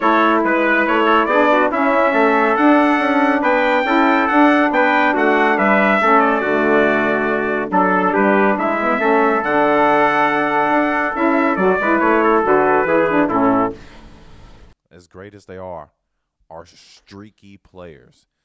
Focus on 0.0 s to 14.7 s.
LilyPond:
<<
  \new Staff \with { instrumentName = "trumpet" } { \time 4/4 \tempo 4 = 140 cis''4 b'4 cis''4 d''4 | e''2 fis''2 | g''2 fis''4 g''4 | fis''4 e''4. d''4.~ |
d''2 a'4 b'4 | e''2 fis''2~ | fis''2 e''4 d''4 | cis''4 b'2 a'4 | }
  \new Staff \with { instrumentName = "trumpet" } { \time 4/4 a'4 b'4. a'8 gis'8 fis'8 | e'4 a'2. | b'4 a'2 b'4 | fis'4 b'4 a'4 fis'4~ |
fis'2 a'4 g'4 | e'4 a'2.~ | a'2.~ a'8 b'8~ | b'8 a'4. gis'4 e'4 | }
  \new Staff \with { instrumentName = "saxophone" } { \time 4/4 e'2. d'4 | cis'2 d'2~ | d'4 e'4 d'2~ | d'2 cis'4 a4~ |
a2 d'2~ | d'8 b8 cis'4 d'2~ | d'2 e'4 fis'8 e'8~ | e'4 fis'4 e'8 d'8 cis'4 | }
  \new Staff \with { instrumentName = "bassoon" } { \time 4/4 a4 gis4 a4 b4 | cis'4 a4 d'4 cis'4 | b4 cis'4 d'4 b4 | a4 g4 a4 d4~ |
d2 fis4 g4 | gis4 a4 d2~ | d4 d'4 cis'4 fis8 gis8 | a4 d4 e4 a,4 | }
>>